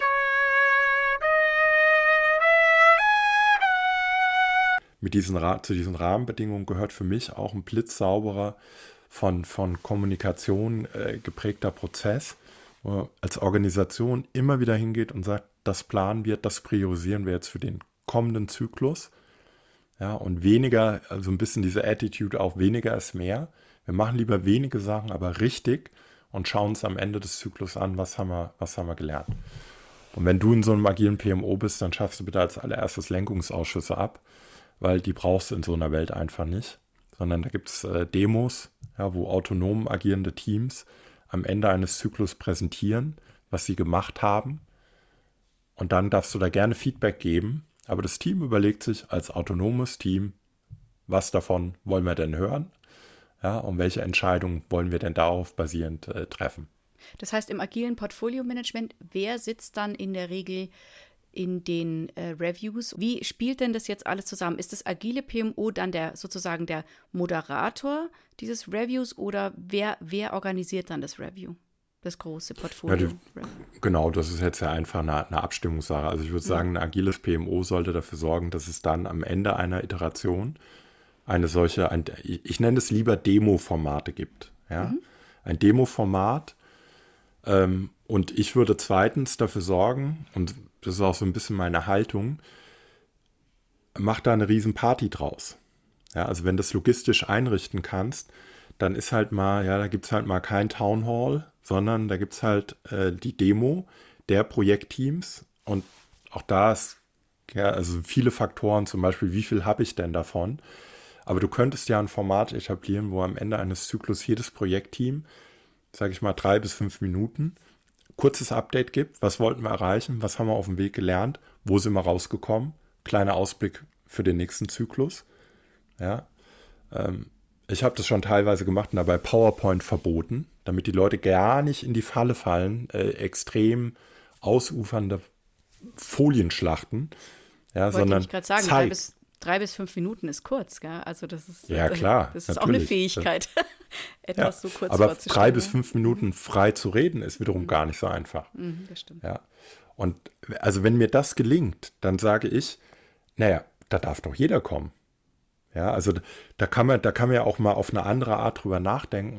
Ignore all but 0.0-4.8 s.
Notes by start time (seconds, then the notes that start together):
0.00 C#5
1.21 D#5
2.39 E5
2.98 G#5
3.60 F#5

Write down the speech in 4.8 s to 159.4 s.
mit diesen, zu diesen Rahmenbedingungen gehört für mich auch ein blitzsauberer, von, von Kommunikation äh, geprägter Prozess, als Organisation immer wieder hingeht und sagt, das planen wir, das priorisieren wir jetzt für den kommenden Zyklus. Ja, und weniger, also ein bisschen diese Attitude auch, weniger ist mehr. Wir machen lieber wenige Sachen, aber richtig und schauen uns am Ende des Zyklus an, was haben wir, was haben wir gelernt. Und wenn du in so einem agilen PMO bist, dann schaffst du bitte als allererstes Lenkungsausschüsse ab, weil die brauchst du in so einer Welt einfach nicht. Sondern da gibt es äh, Demos, ja, wo autonom agierende Teams am Ende eines Zyklus präsentieren, was sie gemacht haben. Und dann darfst du da gerne Feedback geben. Aber das Team überlegt sich als autonomes Team, was davon wollen wir denn hören? Ja, und welche Entscheidungen wollen wir denn darauf basierend äh, treffen? Das heißt, im agilen Portfolio-Management, wer sitzt dann in der Regel in den äh, Reviews. Wie spielt denn das jetzt alles zusammen? Ist das agile PMO dann der sozusagen der Moderator dieses Reviews oder wer, wer organisiert dann das Review? Das große Portfolio. Ja, die, genau, das ist jetzt ja einfach eine, eine Abstimmungssache. Also ich würde sagen, ein agiles PMO sollte dafür sorgen, dass es dann am Ende einer Iteration eine solche, ein, ich nenne es lieber Demo-Formate gibt. Ja? Mhm. Ein Demo-Format. Ähm, und ich würde zweitens dafür sorgen, und das ist auch so ein bisschen meine Haltung, mach da eine riesen Party draus. Ja, also wenn du das logistisch einrichten kannst, dann ist halt mal, ja, da gibt es halt mal kein Town Hall, sondern da gibt es halt äh, die Demo der Projektteams und auch da ist, ja, also viele Faktoren, zum Beispiel, wie viel habe ich denn davon? Aber du könntest ja ein Format etablieren, wo am Ende eines Zyklus jedes Projektteam, sage ich mal, drei bis fünf Minuten kurzes Update gibt. Was wollten wir erreichen? Was haben wir auf dem Weg gelernt? Wo sind wir rausgekommen? Kleiner Ausblick für den nächsten Zyklus. Ja. Ähm, ich habe das schon teilweise gemacht und dabei PowerPoint verboten, damit die Leute gar nicht in die Falle fallen, äh, extrem ausufernde Folienschlachten. Ja, Wollte sondern ich gerade sagen, drei bis, drei bis fünf Minuten ist kurz, gell? Also das ist Ja, klar, Das ist auch eine. Fähigkeit, etwas Ja, so kurz aber drei bis fünf Minuten frei zu reden ist wiederum gar nicht so einfach. Mhm, das stimmt. Ja. Und also wenn mir das gelingt, dann sage ich, naja, da darf doch jeder kommen. Ja, also da kann man, da kann man ja auch mal auf eine andere Art drüber nachdenken